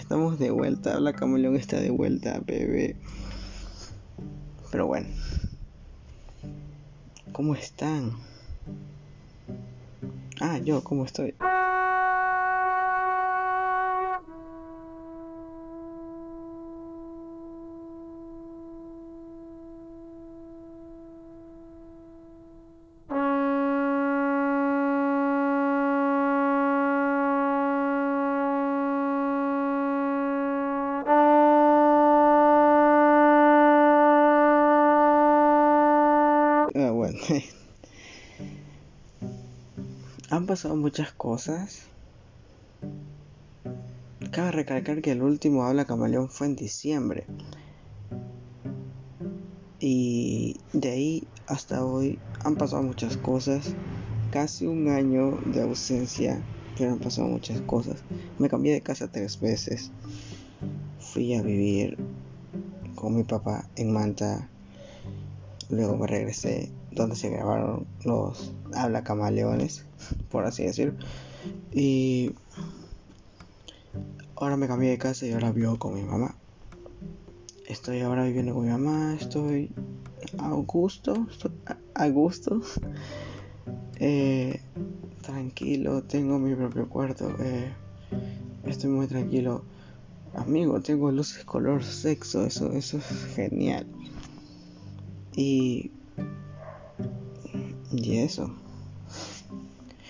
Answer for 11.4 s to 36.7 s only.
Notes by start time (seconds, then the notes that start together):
11.41 F#4
14.20 E4
23.10 C#4
31.06 D4